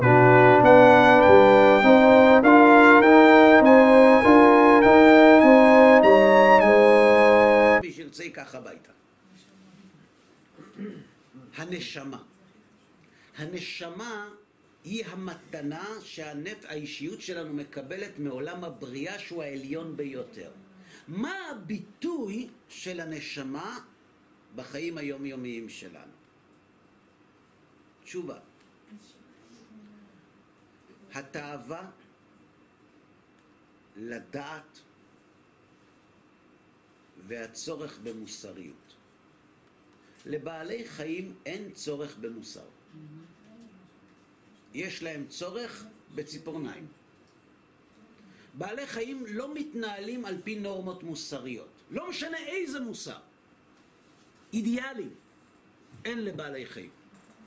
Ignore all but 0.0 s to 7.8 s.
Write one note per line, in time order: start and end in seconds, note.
0.00 0.60 B2
0.00 1.82 D4
0.00 0.61 F#4
0.00 0.61 B4
0.61 1.21 B3
0.61 1.81 B4
0.61 1.21 F#5
1.21 2.41 G5
1.27 1.82 G3
1.82 2.42 C4
1.82 2.43 D#4
1.82 2.42 C5
2.42 2.99 D4
2.42 3.03 F4
2.42 3.62 A#4
2.42 3.01 F5
2.99 3.59 D#4
2.99 4.24 D#4
2.99 3.61 G5
3.60 4.20 C4
3.60 4.21 C5
3.60 4.81 G#5
4.21 4.84 D4
4.21 4.83 F4
4.21 5.41 A#4
4.81 7.82 D#4
4.81 5.42 D#4
4.81 5.40 G5
5.40 6.02 C4
5.40 6.03 C5
5.40 6.00 G#5
6.02 6.61 G3
6.02 6.63 C#5
6.02 6.60 A#5
6.60 7.81 G#3
6.60 7.80 G#5
6.66 7.82 C5